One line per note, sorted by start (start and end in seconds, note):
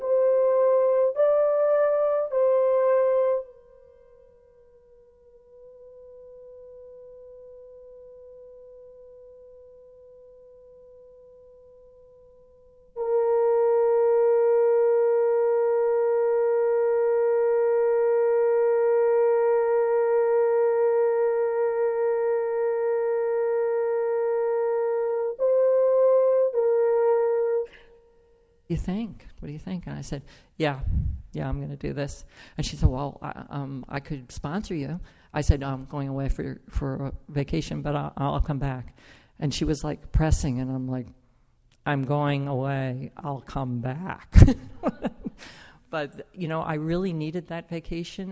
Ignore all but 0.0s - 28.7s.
0.00 1.15 C5
1.15 2.31 D5
2.31 3.45 C5
3.45 12.96 B4
12.96 25.36 A#4
25.38 26.53 C5
26.53 27.69 A#4